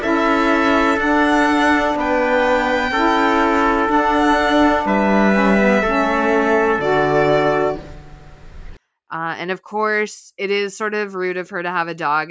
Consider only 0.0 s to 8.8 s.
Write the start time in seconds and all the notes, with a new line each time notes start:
0.00 C#4 E4 A4 E5
0.97 D4 F#5
1.95 B3 B4 G5
2.91 C#4 E4 A4
3.87 D4 F#5
4.85 G3 B4 E5
5.32 C#4
5.58 B3
5.81 A3 C#4 A4
6.79 D3 F#4 D5